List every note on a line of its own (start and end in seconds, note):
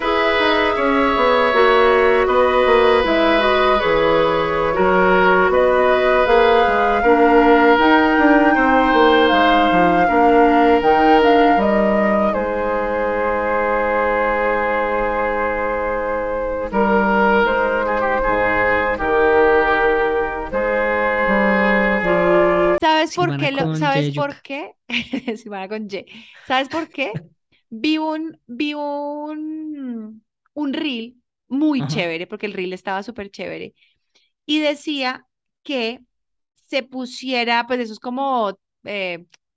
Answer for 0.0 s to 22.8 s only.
0.00 0.36 E4
0.00 1.53 G#4
0.00 0.75 B4
0.00 2.26 E5
0.39 0.77 D#4
0.76 1.15 C#4
0.76 2.27 C#5
1.16 1.53 B3
1.53 2.27 A#3
1.53 3.03 F#4
2.26 2.65 B3
2.26 4.74 B4
2.26 3.02 D#5
2.66 3.04 A#3
3.03 3.81 G#3
3.03 3.39 E4
3.03 3.42 E5
3.39 3.77 F#4
3.39 3.80 D#5
3.80 4.77 E3
3.80 4.73 G#4
3.80 5.50 C#5
4.73 5.48 F#3
4.73 6.25 F#4
4.73 5.50 A#4
5.48 6.24 B3
5.48 7.02 B4
5.48 6.26 D#5
6.25 6.65 A#3
6.25 7.01 G#4
6.25 7.78 F5
6.67 7.03 G#3
7.02 7.78 A#3
7.02 7.79 D4
7.02 8.54 A#4
7.78 8.16 D#4
7.78 10.07 D#4
7.78 9.28 G5
8.18 8.56 D4
8.55 8.93 C4
8.55 10.06 C5
8.93 9.31 A#3
9.28 9.70 G#3
9.28 10.79 F5
9.71 10.09 F3
10.07 10.81 A#3
10.07 10.83 D4
10.07 12.33 A#4
10.81 11.56 D#3
10.81 11.20 D#4
10.81 11.20 G5
11.20 11.58 D4
11.20 11.60 F5
11.56 12.32 G3
11.56 22.02 D#4
11.56 12.33 D#5
12.33 16.71 G#3
12.33 16.69 G#4
12.33 16.70 C5
16.71 17.44 G3
16.71 17.45 A#4
16.71 17.85 A#4
17.44 18.20 G#3
17.44 18.97 C5
17.85 18.00 G#4
18.00 18.19 G4
18.23 18.99 G#2
18.23 18.98 G#4
18.98 20.51 D#3
18.98 20.50 G4
18.98 20.50 A#4
20.51 21.26 G#3
20.51 22.78 G#4
20.51 22.02 C5
21.26 22.02 G3
22.02 22.78 F3
22.02 22.78 F4
22.02 22.78 D5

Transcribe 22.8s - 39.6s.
¿Sabes por Silvana qué lo, sabes por qué? Sí, van con Y. ¿Sabes por qué? Vi un, vi un, un reel muy Ajá. chévere, porque el reel estaba súper chévere, y decía que se pusiera, pues esos como eh,